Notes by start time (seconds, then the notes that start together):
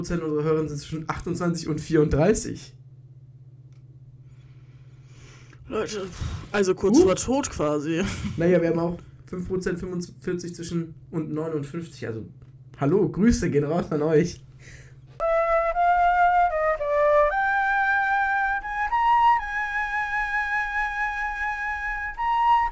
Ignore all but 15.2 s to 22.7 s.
15.20 E5
15.73 F5
16.50 D#5
16.79 D5
17.30 G5
18.62 G#5
18.90 A#5
19.38 G#5
22.16 A#5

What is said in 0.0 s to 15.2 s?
unserer Hörer sind zwischen 28 und 34. Leute, also kurz Uh. vor Tod quasi. Naja, wir haben auch 5% 45 zwischen und 59. Also, hallo, Grüße gehen raus an euch.